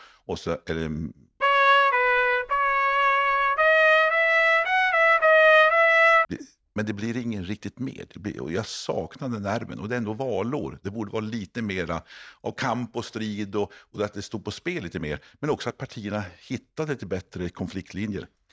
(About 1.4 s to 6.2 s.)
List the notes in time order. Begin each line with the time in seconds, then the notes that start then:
1.40 C#5
1.91 B4
2.49 C#5
3.57 D#5
4.10 E5
4.65 F#5
4.92 E5
5.21 D#5
5.70 E5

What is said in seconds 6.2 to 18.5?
men det blir ingen riktigt med. Det blir, och jag saknar den nerven och det är ändå valår. Det borde vara lite mera av kamp och strid och, och att det stod på spel lite mer. Men också att partierna hittade lite bättre konfliktlinjer.